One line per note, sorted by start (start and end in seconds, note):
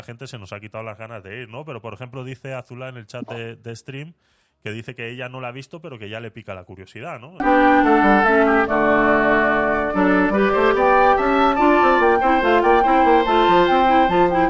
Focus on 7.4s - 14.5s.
7.40 7.83 B3
7.40 8.25 D4
7.40 7.82 G4
7.40 7.83 G5
7.83 8.02 A3
7.83 8.46 A4
7.83 8.24 F#5
8.02 8.22 G3
8.24 8.65 A3
8.24 8.65 C#4
8.24 8.66 E5
8.46 8.67 G4
8.65 9.94 D3
8.65 9.90 A3
8.65 9.94 F#4
8.65 10.75 D5
9.93 10.29 F#3
9.93 10.33 D4
9.93 10.32 A4
10.29 10.50 G3
10.29 11.57 G4
10.29 10.52 B4
10.52 10.74 A3
10.52 10.73 C5
10.74 11.15 B3
10.74 11.16 D5
10.74 11.17 G5
11.16 11.59 C#4
11.16 11.55 E5
11.16 12.01 A5
11.55 11.79 D4
11.55 12.19 F4
11.55 12.18 D5
11.82 11.99 C4
11.99 12.19 A#3
11.99 12.43 G5
12.20 12.41 C4
12.20 12.41 E4
12.20 12.62 C5
12.41 12.62 A3
12.41 12.82 F4
12.41 12.61 F5
12.61 12.84 A#3
12.61 12.82 D5
12.61 13.24 G5
12.82 13.04 C4
12.82 13.25 E4
12.82 14.49 C5
13.04 13.25 A#3
13.24 13.47 A3
13.24 13.86 F4
13.24 13.66 A5
13.47 13.68 F3
13.67 14.08 C4
13.67 14.08 G5
13.86 14.07 E4
14.08 14.50 F3
14.08 14.29 F4
14.08 14.29 A5
14.30 14.50 E4
14.30 14.50 G5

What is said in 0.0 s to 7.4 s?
gente se nos ha quitado las ganas de ir, ¿no? Pero por ejemplo dice Azula en el chat de, de stream que dice que ella no la ha visto, pero que ya le pica la curiosidad, ¿no?